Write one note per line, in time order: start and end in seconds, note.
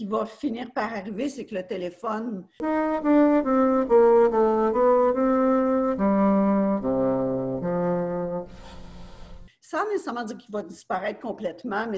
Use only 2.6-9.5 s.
2.60 3.02 D#4
3.02 3.43 D4
3.43 3.85 C4
3.88 4.30 A#3
4.30 4.72 A3
4.72 5.13 B3
5.13 5.96 C4
5.97 6.80 G3
6.80 7.61 C3
7.61 8.44 F3